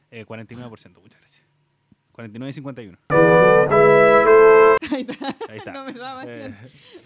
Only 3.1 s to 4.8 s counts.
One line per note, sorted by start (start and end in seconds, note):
3.10 3.39 E3
3.10 3.66 B3
3.10 3.40 G#4
3.10 3.66 D5
3.39 3.67 F#3
3.39 3.69 A4
3.69 4.23 G#3
3.69 4.78 E4
3.69 4.26 B4
3.69 4.26 E5
4.23 4.78 A3
4.23 4.78 A4
4.23 4.78 C5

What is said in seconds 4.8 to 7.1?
Ahí está. Ahí está. No me daba Eh,